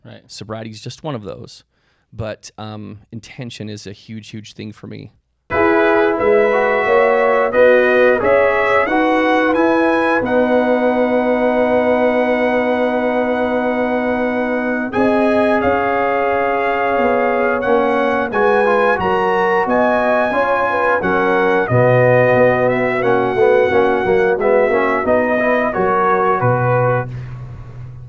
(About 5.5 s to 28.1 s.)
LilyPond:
<<
  \new Staff \with { instrumentName = "trumpet" } { \time 4/4 \tempo 4 = 89 b'4 e''2 dis''4 | e''4 fis''4 gis''4 fis''4~ | fis''1~ | fis''2 gis''4 f''4~ |
f''2 fis''4 gis''4 | ais''4 gis''2 fis''4 | dis''4. e''8 fis''2 | e''4 dis''4 cis''4 b'4 | }
  \new Staff \with { instrumentName = "horn" } { \time 4/4 gis'4 b'4 cis''4 fis'4 | cis''4 b'2.~ | b'1~ | b'2 dis''4 cis''4~ |
cis''2. b'4 | ais'4 dis''4 cis''8 b'8 ais'4 | fis'1~ | fis'4. b'8 ais'4 b'4 | }
  \new Staff \with { instrumentName = "trombone" } { \time 4/4 e'4. fis'4. b'4 | gis'4 fis'4 e'4 dis'4~ | dis'1~ | dis'2 gis'2~ |
gis'2 cis'4 fis'8 f'8 | fis'2 f'4 cis'4 | b2 cis'8 b8 cis'8 ais8 | b8 cis'8 dis'8 e'8 fis'2 | }
  \new Staff \with { instrumentName = "tuba" } { \time 4/4 e'4 gis4 ais4 b4 | cis'4 dis'4 e'4 b4~ | b1~ | b2 c'4 cis'4~ |
cis'4 b4 ais4 gis4 | fis4 b4 cis'4 fis4 | b,4 b4 ais8 a8 ais8 fis8 | gis8 ais8 b4 fis4 b,4 | }
>>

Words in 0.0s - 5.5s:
Right. Sobriety is just one of those. But um, intention is a huge, huge thing for me.